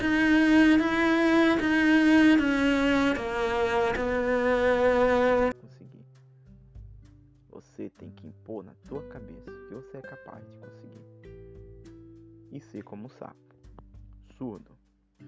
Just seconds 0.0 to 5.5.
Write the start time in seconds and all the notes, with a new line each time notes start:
0.00 D#4
0.79 E4
1.59 D#4
2.38 C#4
3.15 A#3
3.95 B3